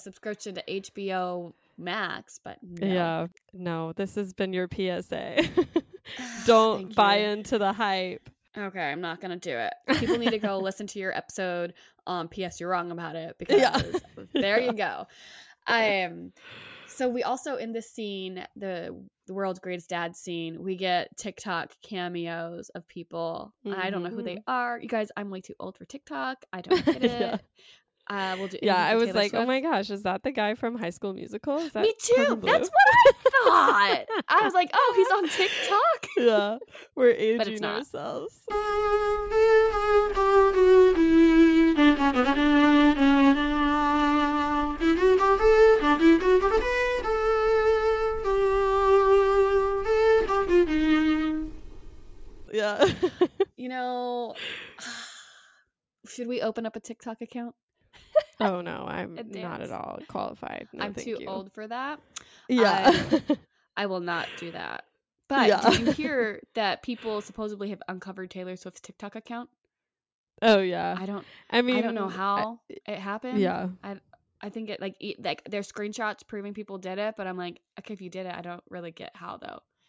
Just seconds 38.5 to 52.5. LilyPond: \new Staff \with { instrumentName = "viola" } { \time 4/4 \tempo 4 = 148 gis'2 a'4 gis'4 | g'4 fis'4 e'2 | d'8 cis'8 b16 cis'16 d'4. cis'4 | d'2.~ d'8 e'8 |
fis'8 g'8 a'4 d'8 e'8 fis'8 g'16 a'16 | b'4 a'2. | g'1 | a'4 g'8 f'8 dis'2 | }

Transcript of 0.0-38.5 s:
subscription to HBO Max, but no. Yeah, no, this has been your PSA. Don't buy you. into the hype. Okay, I'm not gonna do it. People need to go listen to your episode on PS. You're wrong about it because Yeah. there Yeah. you go. I um. So we also in this scene, the the world's greatest dad scene, we get TikTok cameos of people. I don't know who they are. You guys, I'm way too old for TikTok. I don't get it. Yeah. Uh, we'll do. Yeah, I was Taylor like, oh my gosh, is that the guy from High School Musical? Is that Me too. That's what I thought. I was like, oh, he's on TikTok. yeah, we're aging ourselves.